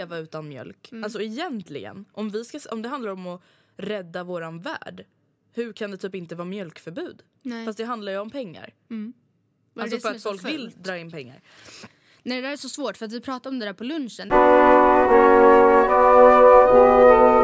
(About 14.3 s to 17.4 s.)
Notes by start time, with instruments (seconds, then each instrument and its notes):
14.30 bassoon B3, trombone D4, saxophone F#4, flute B4
15.07 bassoon A#3, trombone C#4, flute C#5
15.85 trombone B3, bassoon B3, flute D5
16.65 bassoon B2, saxophone G4, flute D#5
17.06 saxophone A4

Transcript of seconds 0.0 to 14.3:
leva utan mjölk. Alltså egentligen. Om, vi ska, om det handlar om att rädda våran värld. Hur kan det typ inte vara mjölkförbud? Nej. Fast det handlar ju om pengar. Det Alltså för att folk vill dra in pengar. Nej, det där är så svårt för att vi pratade om det där på lunchen.